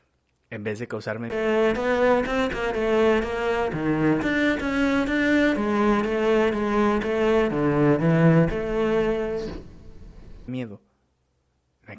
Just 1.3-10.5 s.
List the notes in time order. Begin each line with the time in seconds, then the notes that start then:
1.30 A3
1.75 B3
2.26 C4
2.52 A#3
2.74 A3
3.22 A#3
3.73 D#3
4.22 D4
4.59 C#4
5.07 D4
5.56 G#3
6.04 A3
6.53 G#3
7.02 A3
7.50 D3
7.99 E3
8.50 A3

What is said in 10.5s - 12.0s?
miedo, me